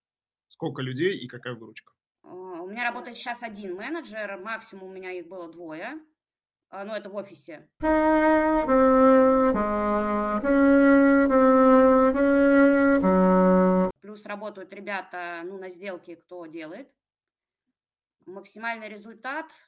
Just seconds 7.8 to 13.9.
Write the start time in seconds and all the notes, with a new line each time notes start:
7.82 D#4
8.66 C4
9.53 G#3
10.42 C#4
11.28 C4
12.13 C#4
13.02 F#3